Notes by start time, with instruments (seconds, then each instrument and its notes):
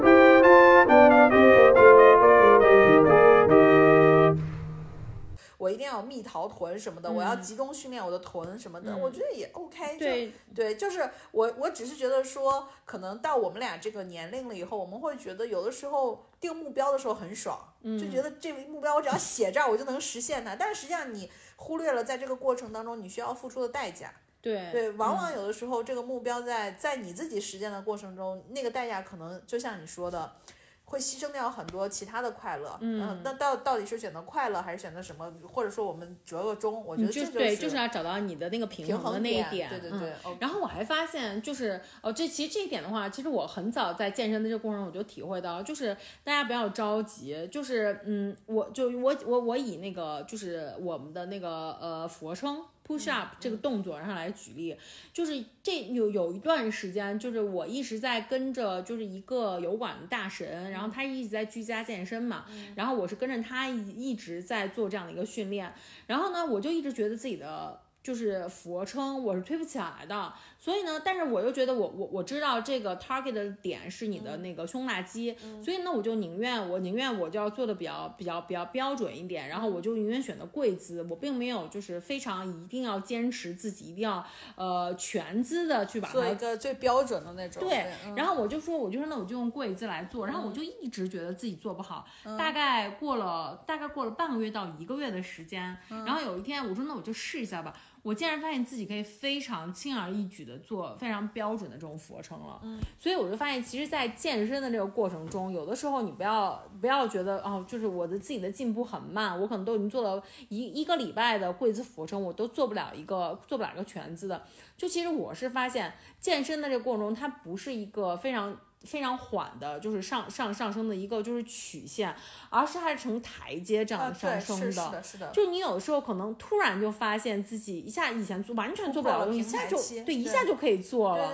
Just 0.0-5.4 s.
0.00 tuba E4, trombone G4, horn C5, trumpet G5
0.42 trombone F4, tuba F4, trumpet A5
0.87 tuba B3, trombone D4, horn D5, trumpet G5
1.10 trumpet F5
1.29 tuba C4, trombone G4, horn C5, trumpet D#5
1.55 tuba A#3
1.74 tuba A3, trombone F4, trumpet F5
1.97 trumpet D#5
2.19 tuba A#3, horn A#4, trumpet D5
2.40 tuba G#3
2.59 tuba G3, trombone G4, trumpet D#5
2.84 tuba D#3
3.04 tuba A#3, trombone G#4, trumpet D5
3.46 tuba D#3, trombone G4, trumpet D#5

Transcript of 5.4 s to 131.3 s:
我一定要有蜜桃臀什么的，我要集中训练我的臀什么的，我觉得也 OK 就。对，就是我，我只是觉得说，可能到我们俩这个年龄了以后，我们会觉得有的时候定目标的时候很爽，就觉得这个目标我只要写这儿，我就能实现它。但是实际上你忽略了在这个过程当中你需要付出的代价。对对，往往有的时候这个目标在在你自己实践的过程中，那个代价可能就像你说的。会牺牲掉很多其他的快乐，嗯，那到到底是选择快乐还是选择什么？或者说我们折个中，我觉得这就对，是就是要找到你的那个平平衡的那一点。对对对然后我还发现，就是哦，这其实这一点的话，其实我很早在健身的这个过程中我就体会到，就是大家不要着急，就是嗯，我就我我我以那个就是我们的那个呃俯卧撑。Push up 这个动作然后来举例，就是这有有一段时间，就是我一直在跟着就是一个油管的大神，然后他一直在居家健身嘛，然后我是跟着他一一直在做这样的一个训练，然后呢，我就一直觉得自己的。就是俯卧撑我是推不起来的，所以呢，但是我又觉得我我我知道这个 target 的点是你的那个胸大肌，所以呢，我就宁愿我宁愿我就要做的比较比较比较标准一点，然后我就宁愿选择跪姿，我并没有就是非常一定要坚持自己一定要呃全姿的去把它做一个最标准的那种。对，嗯。然后我就说，我就说那我就用跪姿来做，然后我就一直觉得自己做不好，大概过了大概过了半个月到一个月的时间，然后有一天我说那我就试一下吧，我竟然发现自己可以非常轻而易举的做非常标准的这种俯卧撑了，嗯，所以我就发现，其实，在健身的这个过程中，有的时候你不要不要觉得哦，就是我的自己的进步很慢，我可能都已经做了一一个礼拜的跪姿俯卧撑，我都做不了一个做不了一个全姿的，就其实我是发现健身的这个过程中，它不是一个非常非常缓的，就是上上上升的一个就是曲线，而是它是呈台阶这样上升是是的，是的。就你有的时候可能突然就发现自己一下以前做完全做不了的东西，一下就对一下就可以做了。